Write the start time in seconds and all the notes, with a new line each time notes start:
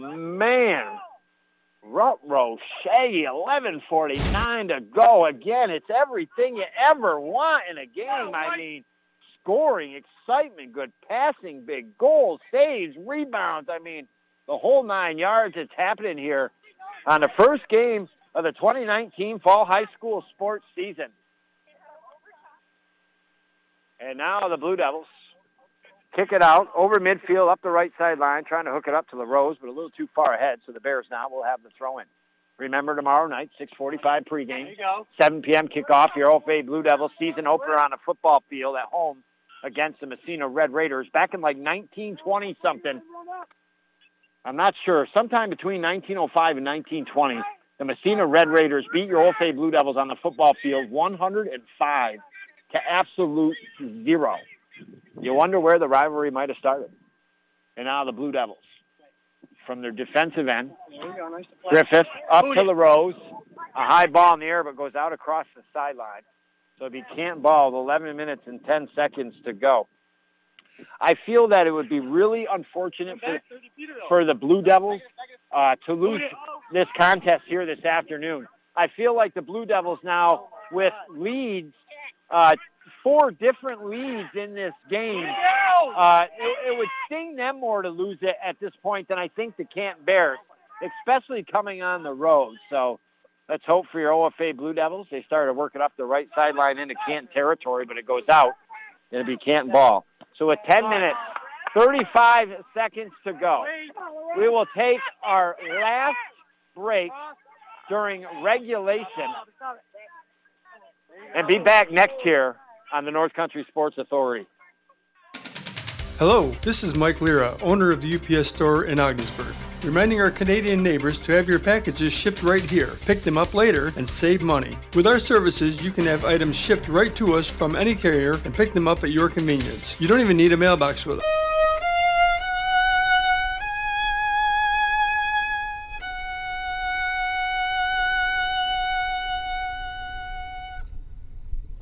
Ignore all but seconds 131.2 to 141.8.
131.20 D#5
131.80 F5
132.39 F#5
133.60 G#5
136.00 F#5